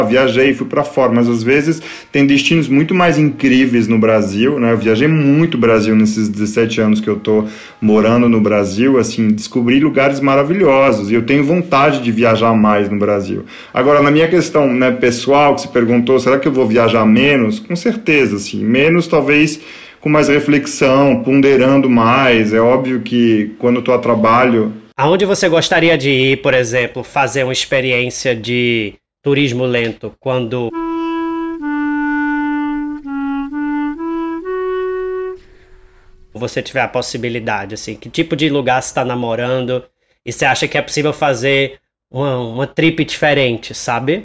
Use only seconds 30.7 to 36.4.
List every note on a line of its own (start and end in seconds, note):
30.70 31.58 E4
31.58 32.99 D4
33.02 33.49 C#4
33.49 33.95 D4
33.95 34.41 E4
34.41 35.35 F#4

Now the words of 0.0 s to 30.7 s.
viajei, fui para fora, mas às vezes tem destinos muito mais incríveis no Brasil, né? Eu viajei muito Brasil nesses 17 anos que eu tô morando no Brasil, assim, descobri lugares maravilhosos e eu tenho vontade de viajar mais no Brasil. Agora, na minha questão, né, pessoal, que se perguntou, será que eu vou viajar menos? Com certeza, assim, menos talvez com mais reflexão, ponderando mais. É óbvio que quando estou a trabalho. Aonde você gostaria de ir, por exemplo, fazer uma experiência de turismo lento quando